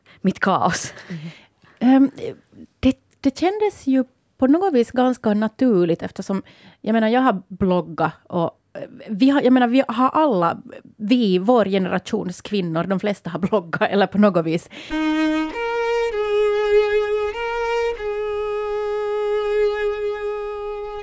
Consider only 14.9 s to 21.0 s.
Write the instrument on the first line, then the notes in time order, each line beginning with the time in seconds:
violin
14.90 D#4
15.53 A#4
16.11 G#4
17.33 A#4
17.97 G#4